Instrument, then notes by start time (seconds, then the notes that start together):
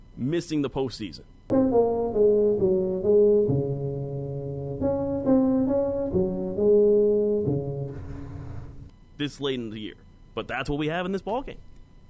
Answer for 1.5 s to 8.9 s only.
tuba
1.50 C4
1.71 A#3
2.13 G#3
2.59 F#3
3.03 G#3
3.48 C#3
4.80 C#4
5.25 C4
5.67 C#4
6.13 F#3
6.56 G#3
7.46 C#3